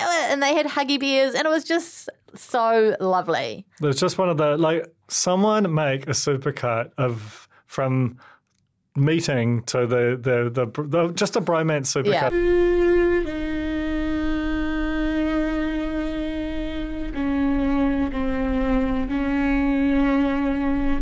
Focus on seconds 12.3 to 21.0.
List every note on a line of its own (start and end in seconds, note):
12.30 13.25 F4
13.25 17.12 D#4
17.14 18.11 C#4
18.11 19.08 C4
19.08 21.01 C#4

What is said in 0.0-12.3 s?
it. And they had huggy bears, and it was just so lovely. It was just one of the like someone make a supercut of from meeting to the the the, the just a bromance supercut Yeah.